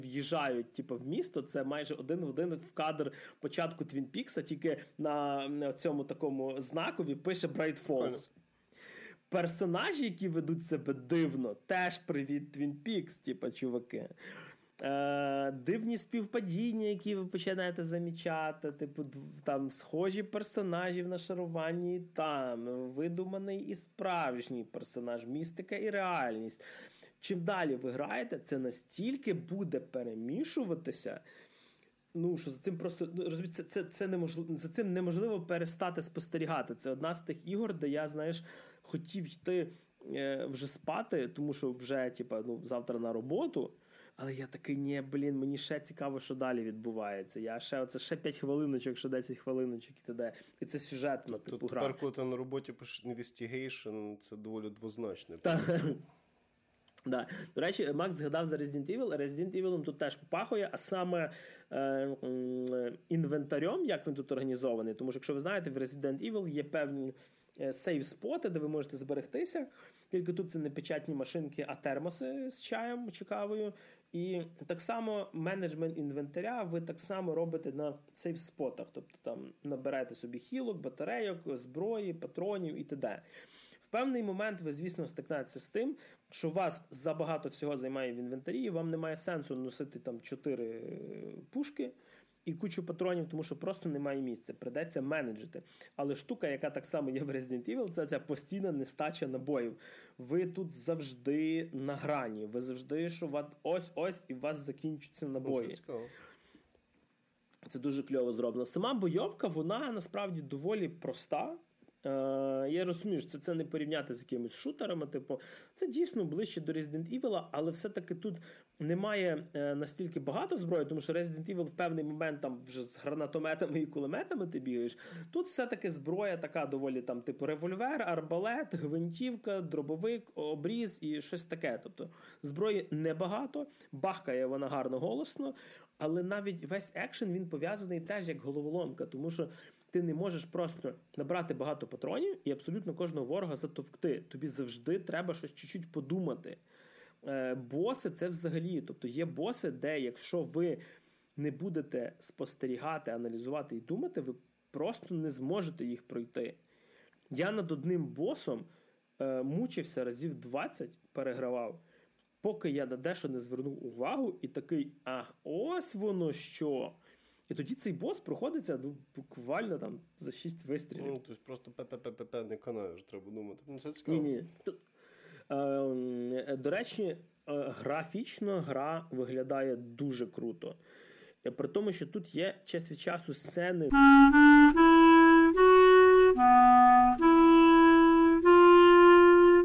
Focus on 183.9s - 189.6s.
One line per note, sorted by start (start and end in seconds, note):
183.91 184.31 C#4
184.31 184.72 D4
184.73 185.53 E4
185.53 186.34 F#4
186.34 187.16 B3
187.18 188.42 E4
188.42 189.64 F4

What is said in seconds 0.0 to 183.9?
в'їжджають типу, в місто. Це майже один в один в кадр початку Твін Пікса, тільки на цьому такому знакові пише Bright Falls. Персонажі, які ведуть себе дивно, теж привіт Твін Пікс, типа чуваки. Е, Дивні співпадіння, які ви починаєте замічати, типу, там схожі персонажі в нашаруванні, там видуманий і справжній персонаж, містика і реальність. Чим далі ви граєте, це настільки буде перемішуватися. Ну, що за цим просто ну, це, це, це неможливо за цим неможливо перестати спостерігати. Це одна з тих ігор, де я, знаєш, хотів йти е, вже спати, тому що вже, типа, ну, завтра на роботу. Але я такий, ні, блін, мені ще цікаво, що далі відбувається. Я ще оце ще 5 хвилиночок, ще 10 хвилиночок і т.д. І це сюжетно. Тут типу, тепер, коли ти на роботі пишеш investigation, це доволі двозначне. Да. До речі, Макс згадав за Resident Evil. Resident Evil тут теж попахує, а саме е, е, інвентарем, як він тут організований. Тому що, якщо ви знаєте, в Resident Evil є певні сейв-споти, де ви можете зберегтися. Тільки тут це не печатні машинки, а термоси з чаєм чи кавою. І так само менеджмент інвентаря ви так само робите на сейф-спотах. Тобто там набираєте собі хілок, батарейок, зброї, патронів і т.д. В певний момент ви, звісно, стикнетеся з тим, що вас забагато всього займає в інвентарі, і вам немає сенсу носити там 4 пушки і кучу патронів, тому що просто немає місця. Придеться менеджити. Але штука, яка так само є в Resident Evil, це ця постійна нестача набоїв. Ви тут завжди на грані. Ви завжди, що вас ось-ось і у вас закінчуються набої. Це дуже кльово зроблено. Сама бойовка, вона насправді доволі проста. Е, Я розумію, що це це не порівняти з якимись шутерами. Типу, це дійсно ближче до Resident Evil, але все-таки тут немає е, настільки багато зброї, тому що Resident Evil в певний момент там вже з гранатометами і кулеметами ти бігаєш. Тут все-таки зброя така доволі там, типу, револьвер, арбалет, гвинтівка, дробовик, обріз і щось таке. Тобто зброї небагато, бахкає вона гарно голосно, але навіть весь екшен він пов'язаний теж як головоломка, тому що ти не можеш просто набрати багато патронів і абсолютно кожного ворога затовкти. Тобі завжди треба щось чуть-чуть подумати. Е, боси це взагалі. Тобто є боси, де якщо ви не будете спостерігати, аналізувати і думати, ви просто не зможете їх пройти. Я над одним босом е, мучився разів 20, перегравав, поки я на дещо не звернув увагу і такий: ах, ось воно що. І тоді цей бос проходиться ну, буквально там за 6 вистрілів. Ну, тобто просто ПППП не канаєш, треба думати. Ну, Це цікаво. Ні, ні. Е, До речі, е, графічно гра виглядає дуже круто. Е, при тому, що тут є час від часу сцени